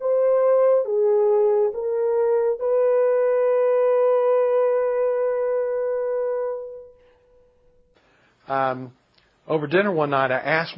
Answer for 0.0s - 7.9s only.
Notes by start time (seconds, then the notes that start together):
0.00 C5
0.85 G#4
1.74 A#4
2.59 B4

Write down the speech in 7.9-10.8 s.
Um, over dinner one night, I asked